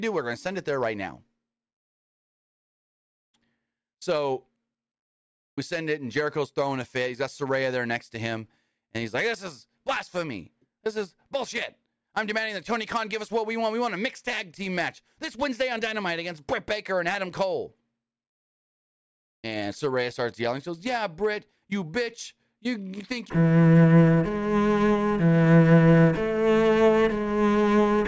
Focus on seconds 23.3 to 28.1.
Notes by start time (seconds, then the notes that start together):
23.33 E3
24.24 G#3
25.19 E3
26.16 A3
27.10 G#3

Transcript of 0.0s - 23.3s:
do. We're going to send it there right now. So we send it, and Jericho's throwing a fit. He's got Saraya there next to him, and he's like, "This is blasphemy. This is bullshit. I'm demanding that Tony Khan give us what we want. We want a mixed tag team match this Wednesday on Dynamite against Britt Baker and Adam Cole." And Saraya starts yelling. She goes, "Yeah, Britt, you bitch. You, think